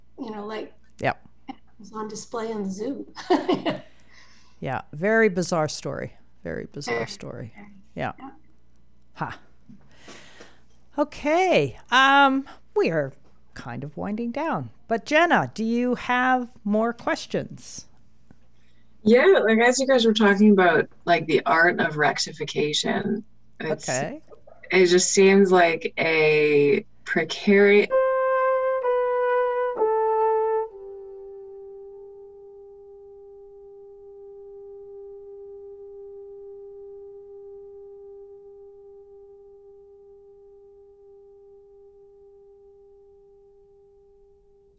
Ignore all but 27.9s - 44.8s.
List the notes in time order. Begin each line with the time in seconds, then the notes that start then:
27.90 C5
28.82 B4
29.77 A4
30.70 G4